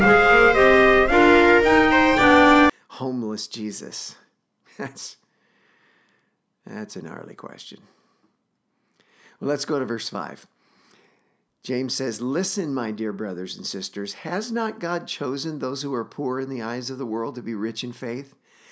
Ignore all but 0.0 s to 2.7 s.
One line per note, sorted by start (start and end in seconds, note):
0.00 0.29 G#3
0.00 0.53 G#4
0.00 1.10 C5
0.00 0.54 F5
0.29 0.55 A#3
0.53 1.09 C4
0.53 1.08 G4
0.53 1.07 D#5
1.07 1.62 D4
1.07 1.64 F4
1.07 1.91 A#4
1.07 1.61 F5
1.62 2.16 D#4
1.62 2.18 D#4
1.62 2.70 G5
1.91 2.17 C5
2.17 2.70 B3
2.17 2.70 D4
2.17 2.70 D5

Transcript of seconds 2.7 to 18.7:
homeless Jesus? That's that's a gnarly question. Well, let's go to verse 5. James says, Listen, my dear brothers and sisters, has not God chosen those who are poor in the eyes of the world to be rich in faith